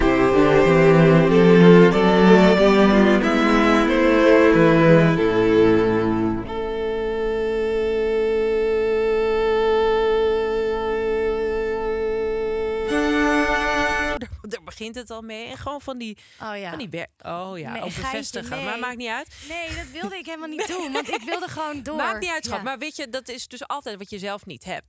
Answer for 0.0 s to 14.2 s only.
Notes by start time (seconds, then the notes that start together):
0.00 C3 E4 G4 C5
0.32 D3 D4
0.64 E3 C4
1.28 F3 A4
1.60 F4
1.91 F#3 A4 D5
2.24 A3
2.55 G3 B3 G4
2.92 F4
3.21 G#3 E4 E5
3.86 A3 C5
4.19 A3
4.53 E3 B4
4.84 G#3
5.16 A2 C#4 A4
6.44 A3 A4 E5
12.88 D4 F#5